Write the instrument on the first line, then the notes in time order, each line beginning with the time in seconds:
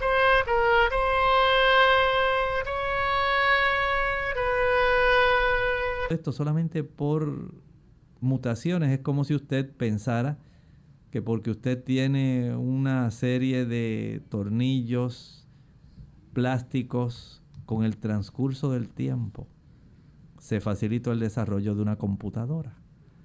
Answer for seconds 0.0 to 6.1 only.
oboe
0.00 C5
0.46 A#4
0.90 C5
2.65 C#5
4.35 B4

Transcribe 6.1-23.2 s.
esto solamente por mutaciones. Es como si usted pensara que porque usted tiene una serie de tornillos plásticos con el transcurso del tiempo, se facilitó el desarrollo de una computadora.